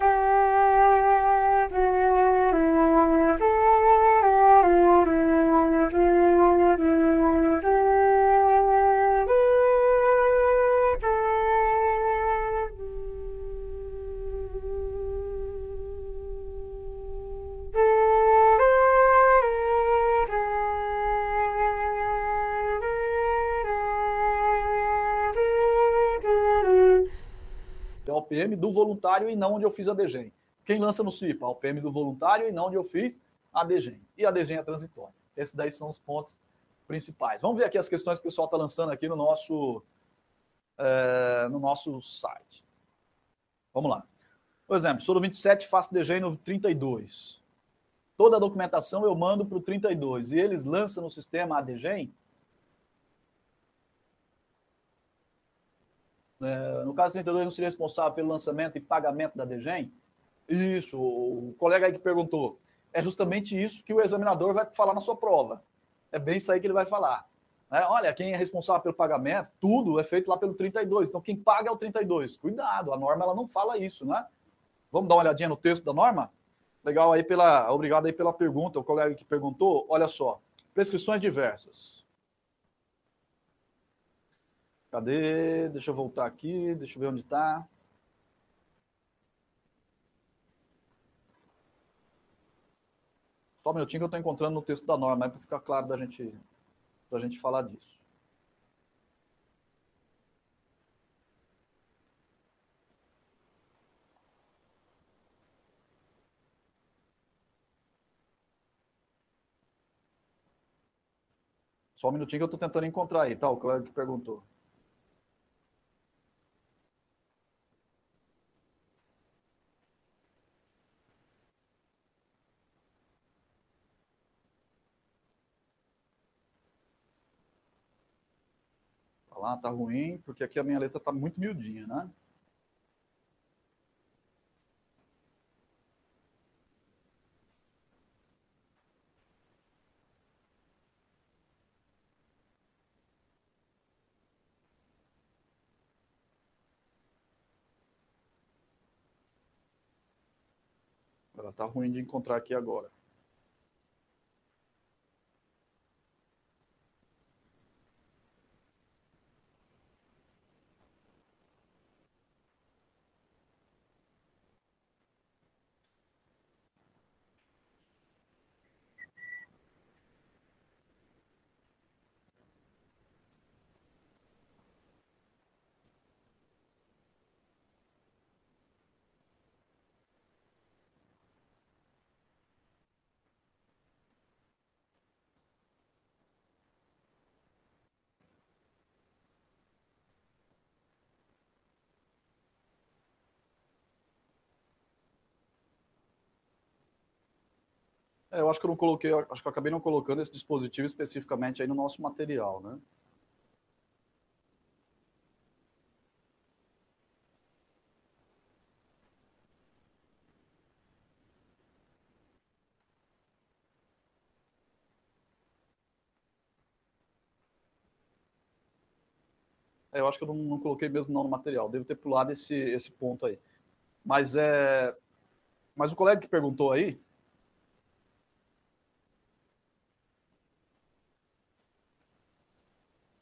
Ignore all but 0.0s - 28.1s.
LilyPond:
\new Staff \with { instrumentName = "flute" } { \time 4/4 \tempo 4 = 71 g'2 fis'4 e'4 | a'4 g'8 f'8 e'4 f'4 | e'4 g'2 b'4~ | b'4 a'2 g'4~ |
g'1~ | g'4 a'4 c''4 ais'4 | gis'2. ais'4 | gis'2 ais'4 gis'8 fis'8 | }